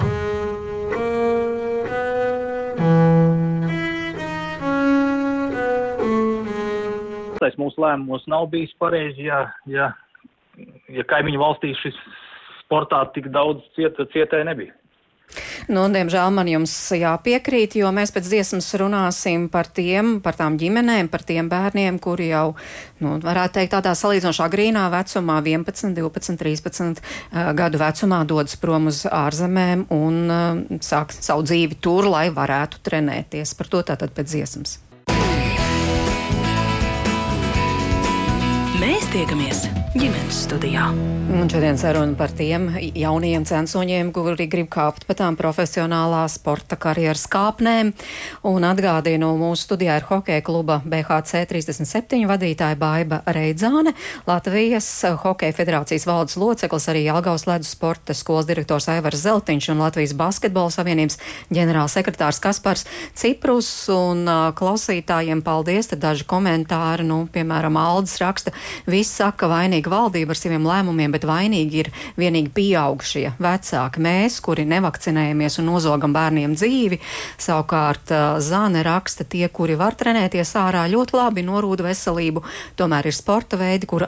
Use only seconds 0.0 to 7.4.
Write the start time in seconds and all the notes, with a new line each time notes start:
0.00 G#3
0.94 A#3
1.87 B3
2.78 E3
3.68 E4
4.16 D#4
4.59 C#4
5.53 B3
6.01 A3
6.45 G#3